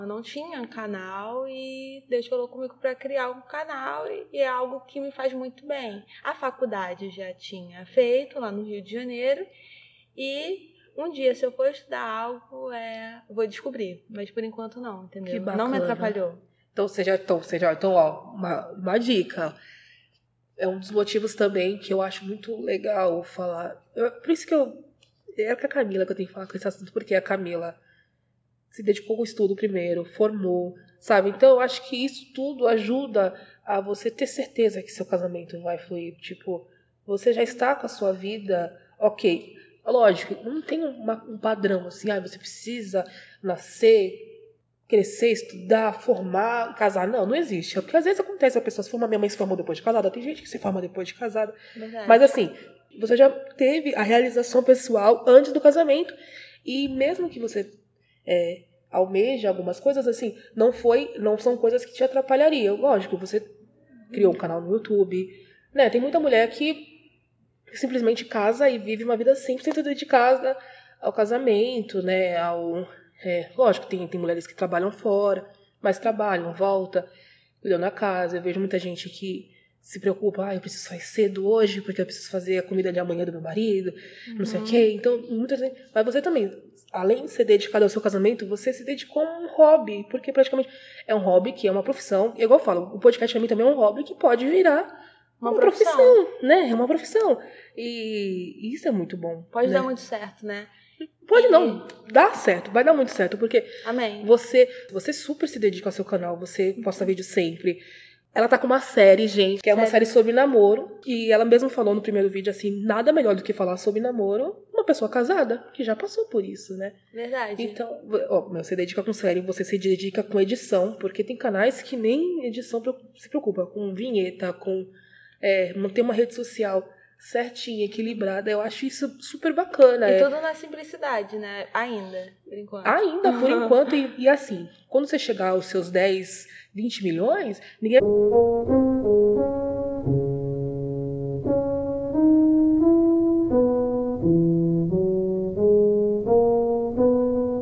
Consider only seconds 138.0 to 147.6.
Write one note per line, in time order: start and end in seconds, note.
138.00 138.31 G#3
138.31 138.65 A#3
138.68 139.03 C4
139.03 139.35 G#3
139.35 140.04 C#4
140.05 141.43 C#3
141.46 142.13 C#4
142.13 142.80 D#4
142.80 143.49 E4
143.50 144.19 B3
144.22 144.89 E3
144.89 145.56 F#3
145.56 146.25 G#3
146.26 146.95 A#3
146.97 147.62 B3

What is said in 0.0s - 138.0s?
Eu não tinha canal e Deus falou comigo para criar um canal e é algo que me faz muito bem. A faculdade já tinha feito lá no Rio de Janeiro e um dia, se eu for estudar algo, é, vou descobrir. Mas por enquanto não, entendeu? Que não me atrapalhou. Então, seja, então, seja, então, ó, uma, uma dica. É um dos motivos também que eu acho muito legal falar. Eu- por isso que eu. É com a Camila que eu tenho que falar com esse assunto, porque a Camila se dedicou ao estudo primeiro, formou, sabe? Então eu acho que isso tudo ajuda a você ter certeza que seu casamento vai fluir. Tipo, você já está com a sua vida, ok. Lógico, não tem uma- um padrão assim, ah, você precisa nascer, crescer, estudar, formar, casar. Não, não existe. Porque às vezes acontece, a pessoa se forma, minha mãe se formou depois de casada, tem gente que se forma depois de casada. Verdade. Mas assim, você já teve a realização pessoal antes do casamento. E mesmo que você é, algumas coisas, assim, não foi, não são coisas que te atrapalhariam. Lógico, você criou um canal no YouTube, né? Tem muita mulher que simplesmente casa e vive uma vida 100% dedicada ao casamento, né? Ao, é, lógico, tem, tem mulheres que trabalham fora, mas trabalham, volta, cuidam da casa. Eu vejo muita gente que se preocupa, ah, eu preciso sair cedo hoje porque eu preciso fazer a comida de amanhã do meu marido, não sei o quê. Então, muitas vezes. Mas você também, além de ser dedicado ao seu casamento, você se dedicou a um hobby, porque praticamente é um hobby que é uma profissão. E igual eu falo, o podcast pra mim também é um hobby que pode virar Uma uma, profissão. profissão. né? É uma profissão. E isso é muito bom. Pode né? dar muito certo, né? Pode não, dá certo, vai dar muito certo, porque Amém. você, você super se dedica ao seu canal, você posta vídeo sempre. Ela tá com uma série, gente, que é uma série sobre namoro. E ela mesma falou no primeiro vídeo assim: nada melhor do que falar sobre namoro uma pessoa casada, que já passou por isso, né? Verdade. Então, ó, você dedica com série, você se dedica com edição, porque tem canais que nem edição se preocupa, com vinheta, com é, manter uma rede social certinha, equilibrada. Eu acho isso super bacana. E é. tudo na simplicidade, né? Ainda, por enquanto. Ainda, por enquanto, e, e assim, quando você chegar aos seus 10, 20 milhões, ninguém